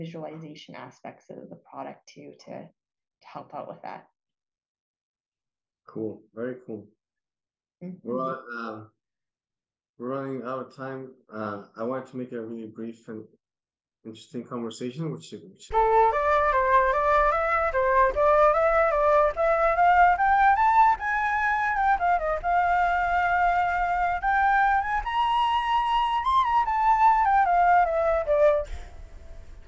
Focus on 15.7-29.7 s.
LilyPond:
\new Staff \with { instrumentName = "flute" } { \time 4/4 \tempo 4 = 148 a'4 d''4 c''4 d''4 | e''4 c''4 d''4 e''4 | d''4 e''4 f''4 g''4 | a''4 gis''2 g''8 f''8 |
dis''8 f''2.~ f''8~ | f''4 g''4. gis''8 ais''4~ | ais''2 c'''8 ais''8 a''4~ | a''8 g''8 f''4 e''4 d''4 | }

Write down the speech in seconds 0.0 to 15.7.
visualization aspects of the product too to, to help out with that. Cool. Very cool. Mhm. Well, um, we're running out of time. Uh, I wanted to make a really brief and interesting conversation, which it, which